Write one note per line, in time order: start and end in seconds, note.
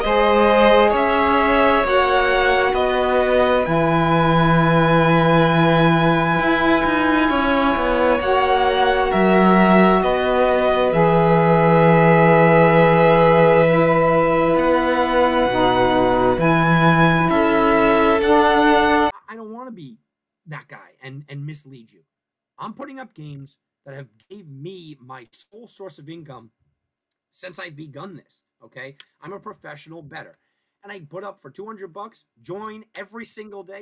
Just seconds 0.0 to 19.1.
0.00 0.93 G#3
0.00 1.83 G#4
0.00 0.89 C5
0.00 0.91 D#5
0.89 1.83 C#4
0.89 2.71 C#5
0.95 1.86 E5
1.83 2.73 A#3
1.83 3.63 F#4
1.83 2.74 F#5
2.73 3.64 B3
2.73 7.28 B4
2.73 3.65 D#5
3.63 6.38 E3
3.63 8.18 E4
3.63 8.20 G#5
6.38 6.84 E4
6.84 7.30 D#4
7.29 7.75 C#4
7.29 9.09 C#5
7.75 8.20 B3
8.20 9.10 A#3
8.20 10.92 F#4
8.20 9.12 F#5
9.09 10.02 F#3
9.09 10.00 A#4
9.09 10.02 E5
10.02 10.92 B3
10.02 17.29 B4
10.02 10.92 D#5
10.92 14.55 E3
10.92 13.64 G#4
10.92 14.56 E5
13.66 15.48 E4
14.55 15.46 B3
14.55 16.39 F#5
15.46 16.37 B2
15.46 16.36 D#4
16.36 17.28 E3
16.36 18.18 E4
16.36 17.29 G#5
17.29 18.20 C#4
17.29 19.10 A4
17.29 18.20 E5
18.20 19.11 D4
18.20 19.11 F#5